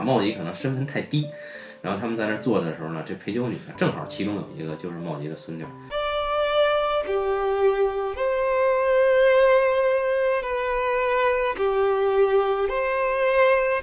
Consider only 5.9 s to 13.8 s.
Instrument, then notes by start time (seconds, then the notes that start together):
violin
5.90 D5
7.07 G4
8.16 C5
10.42 B4
11.57 G4
12.68 C5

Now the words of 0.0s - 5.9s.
茂吉可能身份太低，然后他们在那儿坐着的时候呢，这陪酒女，正好其中有一个就是茂吉的孙女儿，